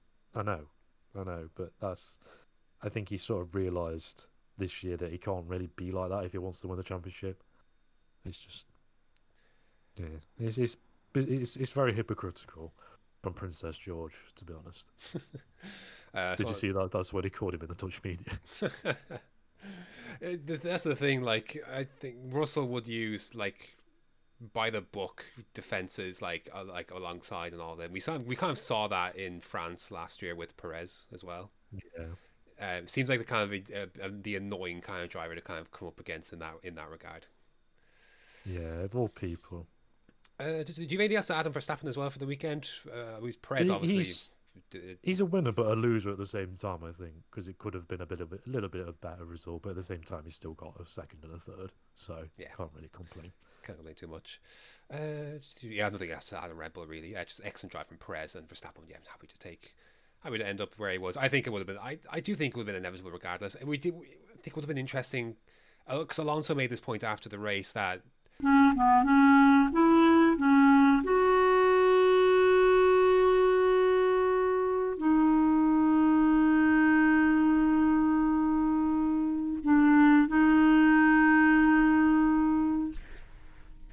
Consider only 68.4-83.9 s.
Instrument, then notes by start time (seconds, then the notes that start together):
clarinet
68.40 C#4
68.74 B3
69.03 C#4
69.72 E4
70.36 C#4
71.03 F#4
74.97 D#4
79.63 D4
80.27 D#4